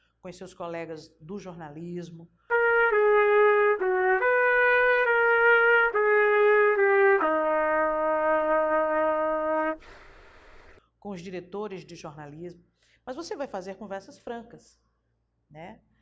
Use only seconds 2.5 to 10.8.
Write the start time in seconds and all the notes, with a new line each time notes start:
2.50 A#4
2.91 G#4
3.80 F#4
4.20 B4
5.05 A#4
5.93 G#4
6.77 G4
7.21 D#4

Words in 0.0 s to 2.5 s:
com seus colegas do jornalismo,